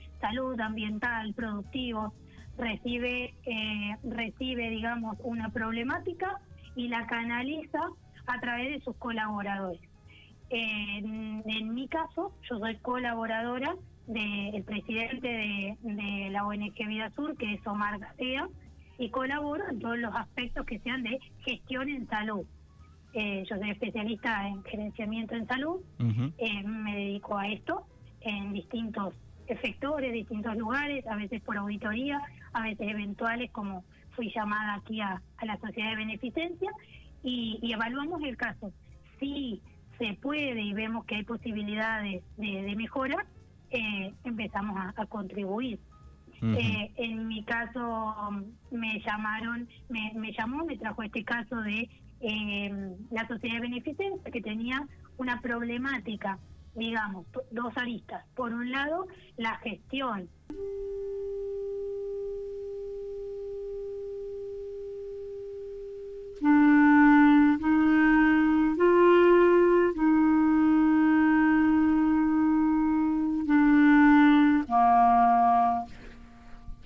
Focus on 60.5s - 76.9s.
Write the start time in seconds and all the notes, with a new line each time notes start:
60.50 G4
66.40 D4
67.59 D#4
68.76 F4
69.93 D#4
73.46 D4
74.68 A#3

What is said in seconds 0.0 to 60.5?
salud ambiental, productivo, recibe, recibe, digamos, una problemática y la canaliza a través de sus colaboradores. En, mi caso, yo soy colaboradora del presidente de, de, la ONG Vida Sur, que es Omar Gadea, y colaboro en todos los aspectos que sean de gestión en salud. Eh, yo soy especialista en gerenciamiento en salud, eh, me dedico a esto en distintos efectores, distintos lugares, a veces por auditoría, a veces eventuales como fui llamada aquí a, la sociedad de beneficencia y, evaluamos el caso. Si se puede y vemos que hay posibilidades de, mejora, eh, empezamos a contribuir. Eh, en mi caso me llamaron, me, llamó, me trajo este caso de em, la sociedad de beneficencia que tenía una problemática, digamos, dos aristas. Por un lado, la gestión